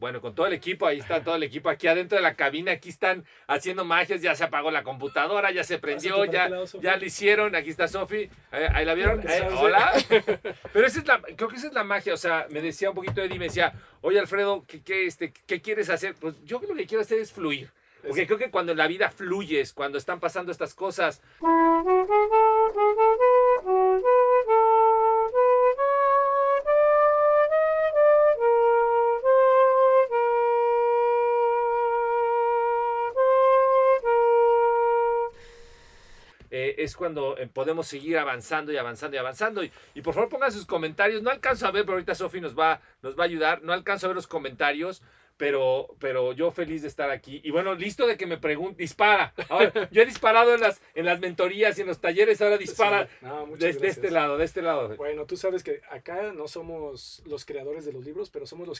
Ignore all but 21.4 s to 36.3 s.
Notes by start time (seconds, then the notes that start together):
21.42 E4
21.83 F#4
22.07 G#4
22.28 A4
22.74 G#4
22.95 A4
23.16 B4
23.62 F#4
24.01 B4
24.44 A4
25.31 B4
25.75 C#5
26.64 D5
27.48 D#5
27.92 D5
28.35 A#4
29.21 C5
30.08 A#4
33.14 C5
34.02 A#4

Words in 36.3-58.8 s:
eh, es cuando eh, podemos seguir avanzando y avanzando y avanzando. Y, por favor pongan sus comentarios. No alcanzo a ver, pero ahorita Sofi nos va, nos va a ayudar. No alcanzo a ver los comentarios pero, pero yo feliz de estar aquí. Y bueno, listo de que me pregunte, dispara. yo he disparado en las, en las mentorías y en los talleres, ahora dispara de, este lado, de este lado. Bueno, tú sabes que acá no somos los creadores de los libros, pero somos los